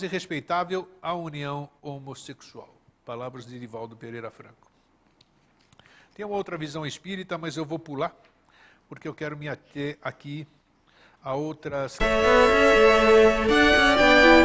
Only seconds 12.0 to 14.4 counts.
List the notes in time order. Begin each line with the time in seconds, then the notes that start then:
12.00 A3 A4 C#5 E5
12.24 B3
12.51 C#4
12.74 A3
13.48 D4 D5 F#5
13.76 C#4
13.96 B3 D4 G5
14.23 E4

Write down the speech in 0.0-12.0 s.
e respeitável a união homossexual. Palavras de Divaldo Pereira Franco. Tem uma outra visão espírita, mas eu vou pular, porque eu quero me ater aqui a outras